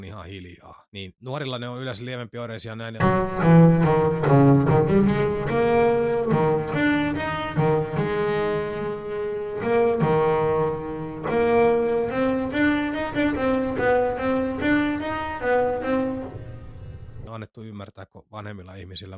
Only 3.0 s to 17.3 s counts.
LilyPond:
\new Staff \with { instrumentName = "double bass" } { \time 4/4 \tempo 4 = 145 fis4 e4 dis4 cis4 | dis8 g8 gis4 ais2 | dis4 d'4 dis'4 dis4 | gis1 |
ais4 dis2. | ais2 c'4 d'4 | dis'8 d'8 c'4 b4 c'4 | d'4 dis'4 b4 c'4 | }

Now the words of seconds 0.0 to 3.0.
ihan hiljaa. Niin nuorilla ne on yleensä lievempi oireisia, näin